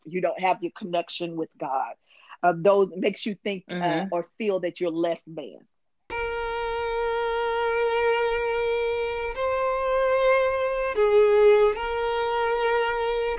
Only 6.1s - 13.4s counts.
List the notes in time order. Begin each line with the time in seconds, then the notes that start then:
6.10 A#4
9.35 C5
10.95 G#4
11.75 A#4